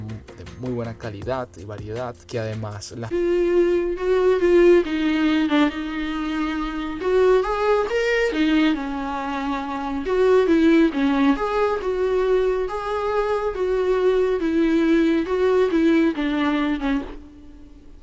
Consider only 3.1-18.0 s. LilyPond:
\new Staff \with { instrumentName = "viola" } { \time 4/4 \tempo 4 = 138 f'2 fis'4 f'4 | dis'4. d'8 dis'2~ | dis'4 fis'4 gis'4 ais'4 | dis'4 cis'2. |
fis'4 e'4 cis'4 gis'4 | fis'2 gis'2 | fis'2 e'2 | fis'4 e'4 d'4. cis'8 | }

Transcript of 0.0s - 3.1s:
de, muy buena calidad y variedad, que además